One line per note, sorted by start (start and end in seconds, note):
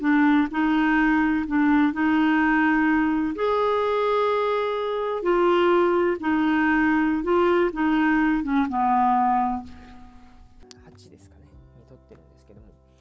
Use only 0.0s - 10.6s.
0.00 0.47 D4
0.51 1.45 D#4
1.47 1.93 D4
1.93 3.34 D#4
3.35 5.22 G#4
5.22 6.17 F4
6.20 7.23 D#4
7.23 7.70 F4
7.72 8.43 D#4
8.43 8.67 C#4
8.68 9.63 B3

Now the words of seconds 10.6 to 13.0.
8ですかねに撮ってるんですけども